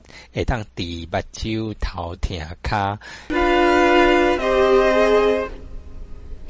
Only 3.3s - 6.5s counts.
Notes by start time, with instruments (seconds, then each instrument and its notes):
3.30 cello D4, viola F4, violin B4 F5
4.36 cello C4, viola G4, violin C5 D#5
4.92 viola G#4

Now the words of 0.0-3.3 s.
会当治目睭头痛、卡